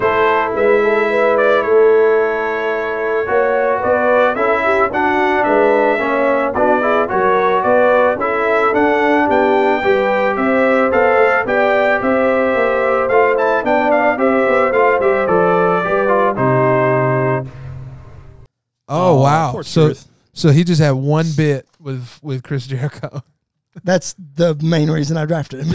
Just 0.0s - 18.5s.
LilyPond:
<<
  \new Staff \with { instrumentName = "trumpet" } { \time 4/4 \tempo 4 = 110 c''4 e''4. d''8 cis''4~ | cis''2. d''4 | e''4 fis''4 e''2 | d''4 cis''4 d''4 e''4 |
fis''4 g''2 e''4 | f''4 g''4 e''2 | f''8 a''8 g''8 f''8 e''4 f''8 e''8 | d''2 c''2 | }
  \new Staff \with { instrumentName = "horn" } { \time 4/4 a'4 b'8 a'8 b'4 a'4~ | a'2 cis''4 b'4 | a'8 g'8 fis'4 b'4 cis''4 | fis'8 gis'8 ais'4 b'4 a'4~ |
a'4 g'4 b'4 c''4~ | c''4 d''4 c''2~ | c''4 d''4 c''2~ | c''4 b'4 g'2 | }
  \new Staff \with { instrumentName = "trombone" } { \time 4/4 e'1~ | e'2 fis'2 | e'4 d'2 cis'4 | d'8 e'8 fis'2 e'4 |
d'2 g'2 | a'4 g'2. | f'8 e'8 d'4 g'4 f'8 g'8 | a'4 g'8 f'8 dis'2 | }
  \new Staff \with { instrumentName = "tuba" } { \time 4/4 a4 gis2 a4~ | a2 ais4 b4 | cis'4 d'4 gis4 ais4 | b4 fis4 b4 cis'4 |
d'4 b4 g4 c'4 | b8 a8 b4 c'4 ais4 | a4 b4 c'8 b8 a8 g8 | f4 g4 c2 | }
>>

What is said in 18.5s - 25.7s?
oh, Aw, wow. poor So Truth. so he just had one bit with with Chris Jericho. That's the main reason I drafted him.